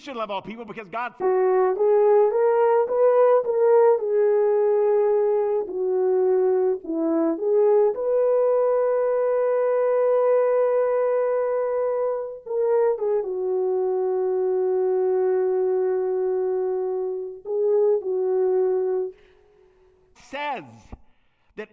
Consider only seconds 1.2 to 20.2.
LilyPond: \new Staff \with { instrumentName = "horn" } { \time 4/4 \tempo 4 = 107 fis'4 gis'4 ais'4 b'4 | ais'4 gis'2. | fis'2 e'4 gis'4 | b'1~ |
b'1 | ais'4 gis'8 fis'2~ fis'8~ | fis'1~ | fis'4 gis'4 fis'2 | }